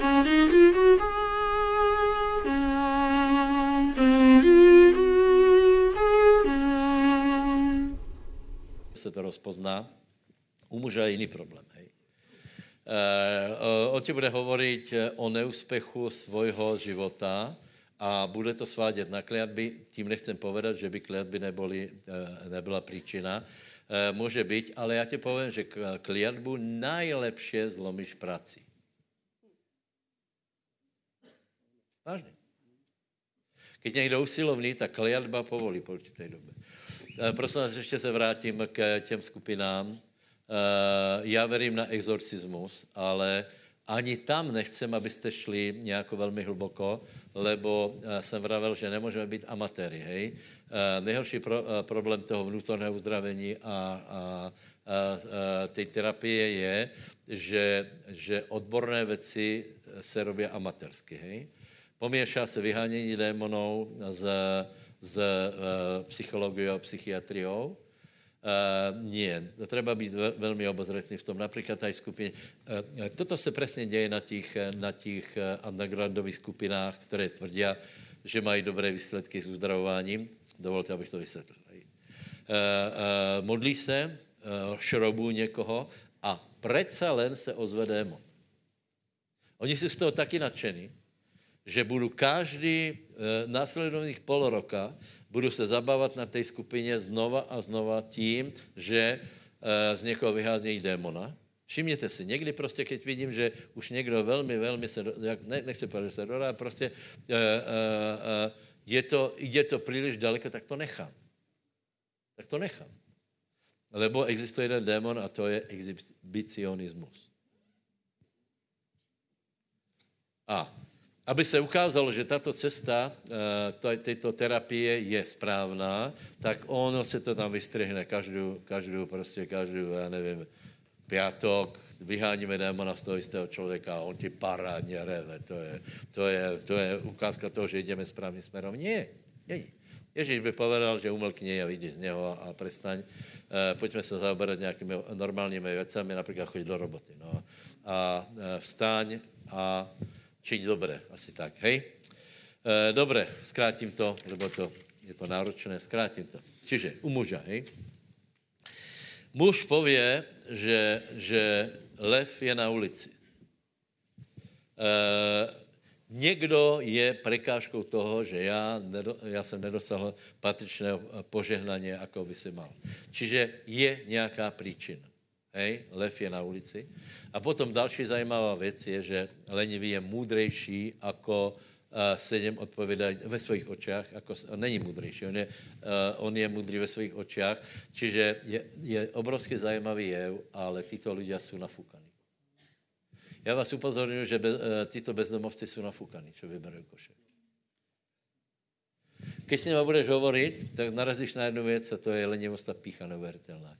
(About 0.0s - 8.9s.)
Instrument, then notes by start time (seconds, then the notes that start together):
viola
0.00 C#4
0.25 D#4
0.50 F4
0.73 F#4
0.99 G#4
2.45 C#4
3.97 C4
4.43 F4
4.94 F#4
5.95 G#4
6.44 C#4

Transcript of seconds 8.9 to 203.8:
se to rozpozná. U muža je jiný problém. Hej. On ti bude hovoriť o neúspechu svojho života a bude to svádět na kliatby. Tím nechcem povedat, že by kliatby neboli, nebyla příčina. Může být, ale já ti povím, že kliatbu najlepšie zlomíš prací. Vážně. Když někdo usilovný, tak kliatba povolí po určité době. Prosím vás, ještě se vrátím k těm skupinám. Já verím na exorcismus, ale ani tam nechcem, abyste šli nějak velmi hluboko, lebo uh, jsem vravel, že nemůžeme být amatéry, hej. Uh, nejhorší pro, uh, problém toho vnútorného uzdravení a, a, a, a té terapie je, že, že odborné věci se robí amatérsky, hej. Poměšá se vyhánění démonů z, z psychologií a psychiatriou, Uh, nie, treba být velmi obozretný v tom. Například aj skupině. Uh, toto se přesně děje na těch, na těch undergroundových skupinách, které tvrdí, že mají dobré výsledky s uzdravováním. Dovolte, abych to vysvětlil. Uh, uh, modlí se, uh, šrobu někoho a přece len se ozve démon. Oni jsou z toho taky nadšení, že budu každý uh, následovných pol roka budu se zabávat na té skupině znova a znova tím, že uh, z někoho vyháznějí démona. Všimněte si, někdy prostě, keď vidím, že už někdo velmi, velmi se, ne, nechci povedat, že se dodá, prostě uh, uh, je, to, je to příliš daleko, tak to nechám. Tak to nechám. Lebo existuje jeden démon a to je exhibicionismus. A aby se ukázalo, že tato cesta uh, této terapie je správná, tak ono se to tam vystrihne každou, každou prostě každou, já nevím, pátok, vyháníme démona z toho jistého člověka a on ti parádně reve. To je, to je, to je ukázka toho, že jdeme správným směrem. Nie, nie. Ježíš by povedal, že umlkni a vidí z něho a, a prestaň. E, pojďme se zaoberat nějakými normálními věcami, například chodit do roboty. No. A e, vstaň a čiť dobré, asi tak, hej? E, dobré, zkrátím to, lebo to je to náročné, zkrátím to. Čiže u muža, hej? Muž pově, že, že lev je na ulici. E, někdo je prekážkou toho, že já, nedo, já jsem nedosahl patričného požehnání, jako by si mal. Čiže je nějaká příčina. Hej, lev je na ulici. A potom další zajímavá věc je, že lenivý je můdrejší jako uh, sedm odpovědání ve svých očích, jako, není můdrejší, on je, uh, on je můdrý ve svých očích, čiže je, je obrovsky zajímavý jev, ale tyto lidé jsou nafukaní. Já vás upozorňuji, že bez, uh, tyto bezdomovci jsou nafukaní, čo vyberou košek. Když s nima budeš hovorit, tak narazíš na jednu věc a to je lenivost a pícha neuvěřitelná.